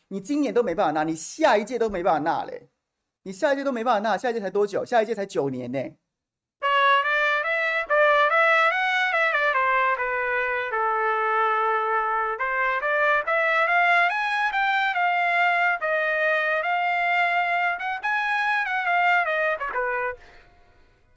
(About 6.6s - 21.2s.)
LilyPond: \new Staff \with { instrumentName = "trumpet" } { \time 4/4 \tempo 4 = 142 cis''4 d''4 e''4 d''4 | e''4 fis''4 e''8 d''8 c''4 | b'4.~ b'16 a'2~ a'16~ | a'4.~ a'16 c''4 d''4 e''16~ |
e''8. f''4 gis''4 g''4 f''16~ | f''4.~ f''16 dis''2 f''16~ | f''2~ f''8 fis''8 gis''4~ | gis''8 fis''8 f''4 dis''8. cis''16 b'4 | }